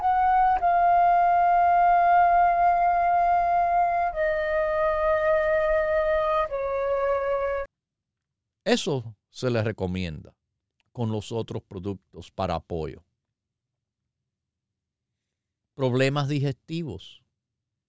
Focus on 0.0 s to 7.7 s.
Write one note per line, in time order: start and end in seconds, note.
0.00 0.59 F#5
0.60 4.12 F5
4.12 6.48 D#5
6.48 7.66 C#5